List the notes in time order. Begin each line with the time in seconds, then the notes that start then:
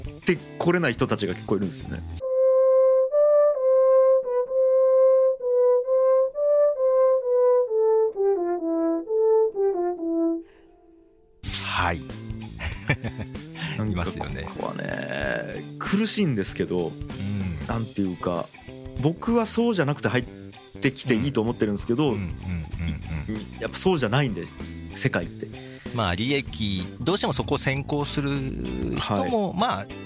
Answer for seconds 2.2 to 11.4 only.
2.20 C5
3.11 D5
3.54 C5
4.23 B4
4.46 C5
5.40 B4
5.84 C5
6.34 D5
6.75 C5
7.21 B4
7.67 A4
8.15 G4
8.36 F4
8.58 E4
9.06 A4
9.54 G4
9.73 F4
9.97 E4